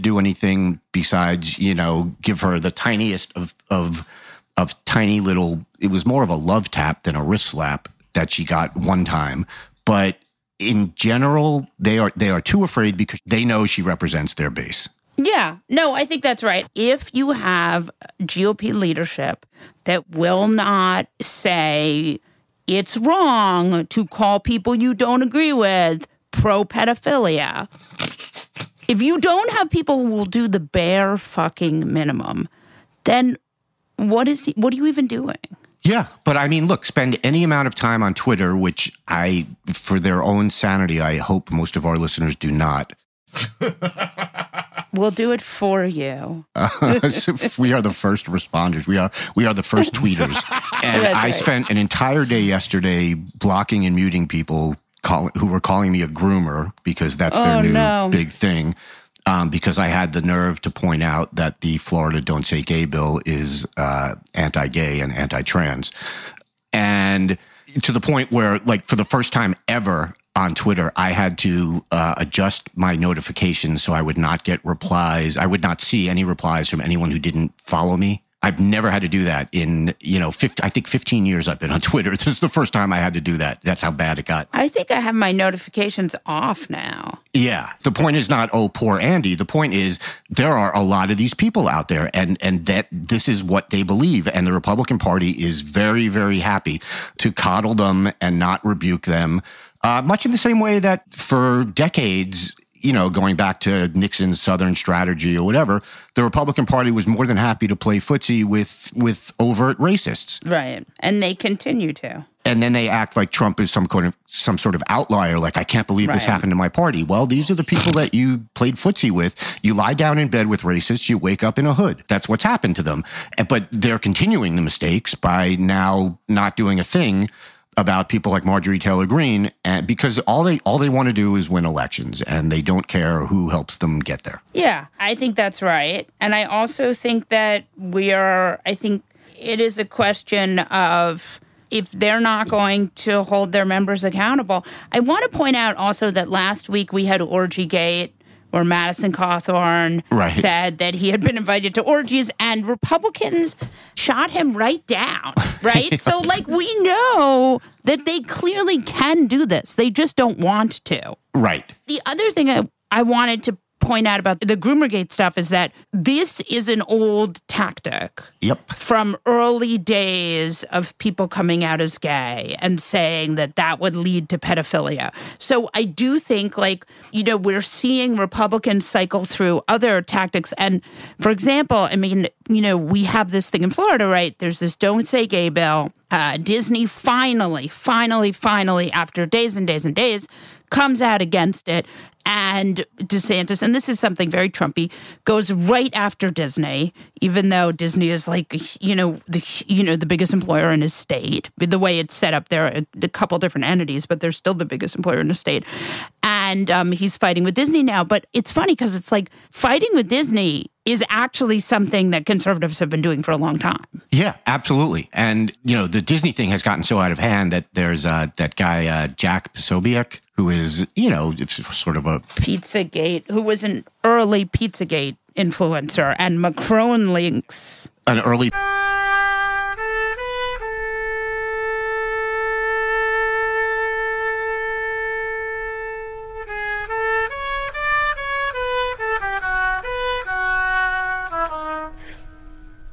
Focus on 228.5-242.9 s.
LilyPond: \new Staff \with { instrumentName = "oboe" } { \time 4/4 \tempo 4 = 143 g'2. a'4 | b'4 a'2.~ | a'1~ | a'1~ |
a'2. gis'4 | a'4 cis''4 d''4 cis''4 | b'4 a'8 g'8 fis'4 b'4 | fis'2~ fis'8 e'8 dis'4 | }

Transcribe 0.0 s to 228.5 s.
do anything besides, you know, give her the tiniest of, of, of tiny little, it was more of a love tap than a wrist slap that she got one time. But in general, they are they are too afraid because they know she represents their base. Yeah, no, I think that's right. If you have GOP leadership that will not say it's wrong to call people you don't agree with pro pedophilia, if you don't have people who will do the bare fucking minimum, then what is what are you even doing? Yeah, but I mean, look, spend any amount of time on Twitter, which I, for their own sanity, I hope most of our listeners do not. We'll do it for you. we are the first responders. We are we are the first tweeters. And That's I spent an entire day yesterday blocking and muting people call, who were calling me a groomer because that's their Oh, new no. big thing. Um, because I had the nerve to point out that the Florida Don't Say Gay bill is uh, anti-gay and anti-trans, and to the point where, like, for the first time ever on Twitter, I had to uh, adjust my notifications so I would not get replies. I would not see any replies from anyone who didn't follow me. I've never had to do that in, you know, 50, I think 15 years I've been on Twitter. This is the first time I had to do that. That's how bad it got. I think I have my notifications off now. Yeah. The point is not, oh, poor Andy. The point is there are a lot of these people out there and, and that this is what they believe. And the Republican Party is very, very happy to coddle them and not rebuke them. Uh, much in the same way that for decades, you know, going back to Nixon's Southern strategy or whatever, the Republican Party was more than happy to play footsie with with overt racists Right. And they continue to. and then they act like Trump is some kind of some sort of outlier. Like I can't believe this happened to my party. Well, these are the people that you played footsie with. You lie down in bed with racists. You wake up in a hood. That's what's happened to them. But they're continuing the mistakes by now not doing a thing about people like Marjorie Taylor Greene, and because all they all they want to do is win elections, and they don't care who helps them get there. Yeah, I think that's right. And I also think that we are, I think it is a question of if they're not going to hold their members accountable. I want to point out also that last week we had Orgy Gate. Where Madison Cawthorn Right. said that he had been invited to orgies and Republicans shot him right down, right? so, like, we know that they clearly can do this. They just don't want to. Right. The other thing I, I wanted to point out about the Groomergate stuff is that this is an old tactic Yep. from early days of people coming out as gay and saying that that would lead to pedophilia. So I do think, like, you know, we're seeing Republicans cycle through other tactics. And for example, I mean, you know, we have this thing in Florida, right? There's this Don't Say Gay bill. Uh, Disney finally, finally, finally, after days and days and days, comes out against it. And DeSantis, and this is something very Trumpy, goes right after Disney, even though Disney is like you know the you know the biggest employer in his state. The way it's set up, there are a, couple different entities, but they're still the biggest employer in the state. And um, he's fighting with Disney now. But it's funny because it's like fighting with Disney is actually something that conservatives have been doing for a long time. Yeah, absolutely. And you know, the Disney thing has gotten so out of hand that there's uh, that guy uh, Jack Posobiec, who is you know sort of a Pizzagate, who was an early Pizzagate influencer and Macron Leaks. An early